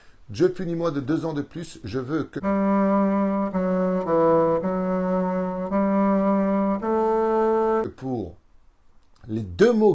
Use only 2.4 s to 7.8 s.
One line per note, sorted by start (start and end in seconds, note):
2.42 3.51 G3
3.52 4.05 F#3
4.05 4.59 E3
4.62 5.70 F#3
5.70 6.79 G3
6.80 7.84 A3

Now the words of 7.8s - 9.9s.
pour les deux mots